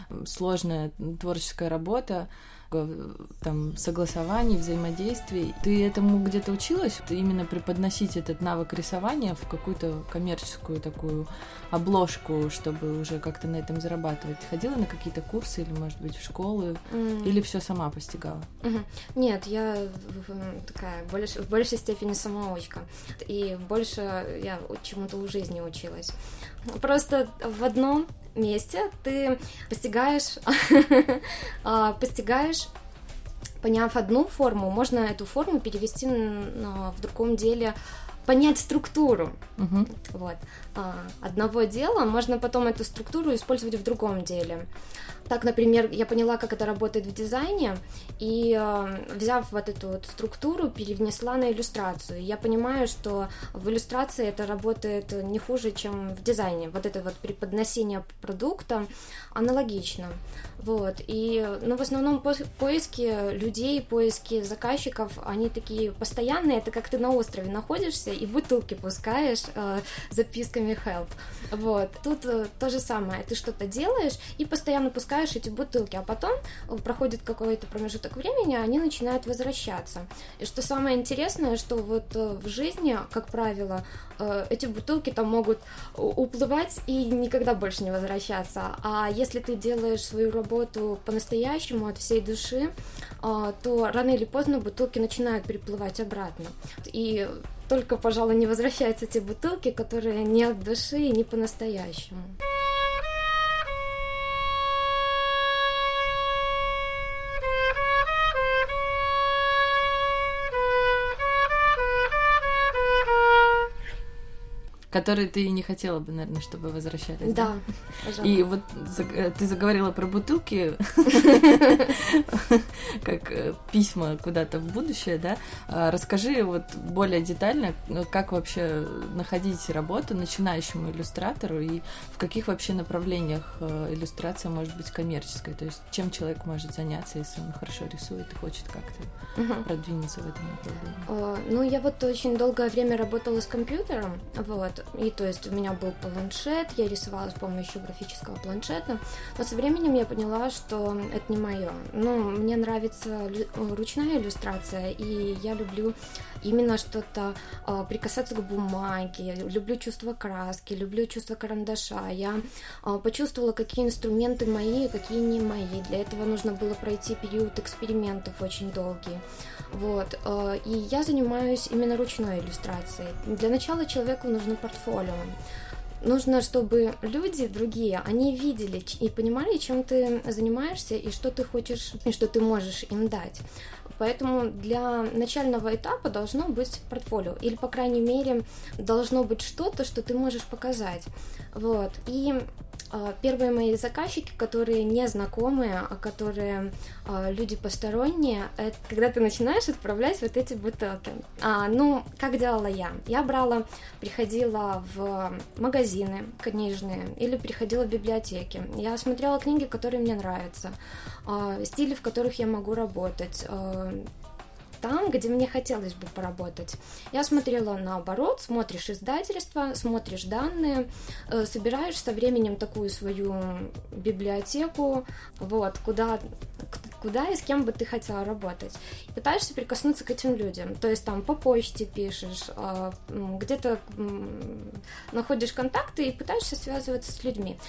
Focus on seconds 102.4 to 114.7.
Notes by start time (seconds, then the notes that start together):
102.40 C#5
103.02 D#5
103.66 C#5
107.42 C5
107.74 C#5
108.05 D#5
108.34 C5
108.68 C#5
110.51 B4
111.18 C#5
111.49 D5
111.77 B4
112.10 D5
112.41 C#5
112.73 B4
113.06 A#4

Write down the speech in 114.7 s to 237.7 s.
Которые ты не хотела бы, наверное, чтобы возвращались. Да, пожалуй. И вот э, ты заговорила про бутылки, как э, письма куда-то в будущее, да? А Расскажи вот более детально, э, как вообще находить работу начинающему иллюстратору и в каких вообще направлениях э, иллюстрация может быть коммерческой, то есть чем человек может заняться, если он хорошо рисует и хочет как-то продвинуться в этом направлении. Ну, я вот очень долгое время работала с компьютером, вот, и то есть у меня был планшет, я рисовала с помощью графического планшета, но со временем я поняла, что это не мое. Ну, мне нравится ручная иллюстрация, и я люблю именно что-то э, прикасаться к бумаге, люблю чувство краски, люблю чувство карандаша. Я э, почувствовала, какие инструменты мои, какие не мои. Для этого нужно было пройти период экспериментов очень долгий. Вот. э, И я занимаюсь именно ручной иллюстрацией. Для начала человеку нужно портфолио. Нужно, чтобы люди другие, они видели и понимали, чем ты занимаешься и что ты хочешь, и что ты можешь им дать. Поэтому для начального этапа должно быть портфолио, или, по крайней мере, должно быть что-то, что ты можешь показать. Вот. И Первые мои заказчики, которые не знакомые, а которые а, люди посторонние, это когда ты начинаешь отправлять вот эти бутылки. А, ну, как делала я? Я брала, приходила в магазины книжные или приходила в библиотеки. Я смотрела книги, которые мне нравятся, а, стили, в которых я могу работать, а, там, где мне хотелось бы поработать. Я смотрела наоборот, смотришь издательства, смотришь данные, э, собираешь со временем такую свою библиотеку, вот, куда, куда и с кем бы ты хотела работать. И пытаешься прикоснуться к этим людям. То есть там по почте пишешь, э, где-то находишь контакты и пытаешься связываться с людьми.